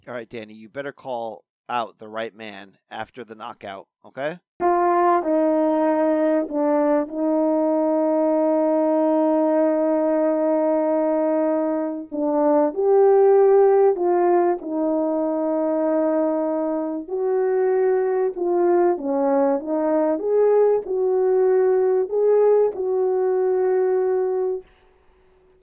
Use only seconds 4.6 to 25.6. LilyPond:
\new Staff \with { instrumentName = "horn" } { \time 4/4 \tempo 4 = 96 f'4 dis'2 d'4 | dis'1~ | dis'1 | d'4 g'2 f'4 |
dis'1 | fis'2 f'4 cis'4 | dis'4 gis'4 fis'2 | gis'4 fis'2. | }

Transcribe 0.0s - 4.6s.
All right, Danny, you better call out the right man after the knockout, okay?